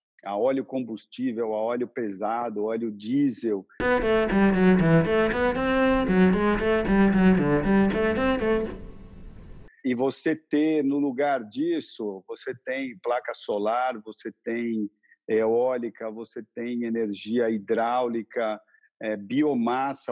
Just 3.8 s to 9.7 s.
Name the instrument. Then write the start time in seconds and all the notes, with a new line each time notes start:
cello
3.80 B3
4.02 A3
4.31 G3
4.53 F#3
4.80 E3
5.05 A3
5.32 B3
5.55 C4
6.07 F#3
6.33 G#3
6.59 A3
6.87 G3
7.13 F#3
7.38 D3
7.64 G3
7.93 A3
8.16 C4
8.39 A3